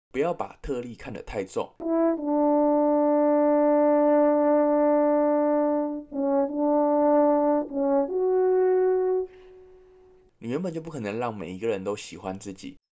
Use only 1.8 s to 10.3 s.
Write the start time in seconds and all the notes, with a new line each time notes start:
1.80 E4
2.16 D4
6.11 C#4
6.48 D4
7.68 C#4
8.08 F#4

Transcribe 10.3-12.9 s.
你原本就不可能让每一个人都喜欢自己。